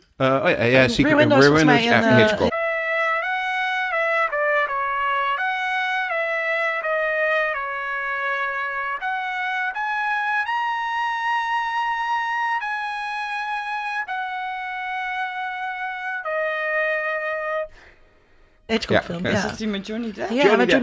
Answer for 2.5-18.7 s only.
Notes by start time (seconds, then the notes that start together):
2.50 E5
3.22 F#5
3.92 E5
4.31 D5
4.67 C#5
5.37 F#5
6.09 E5
6.82 D#5
7.54 C#5
9.01 F#5
9.74 G#5
10.45 A#5
12.60 G#5
14.07 F#5
16.23 D#5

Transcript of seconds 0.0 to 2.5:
Eh, oh ja, ja Secret, Rear Window is volgens mij ja, een eh, Hitchcock.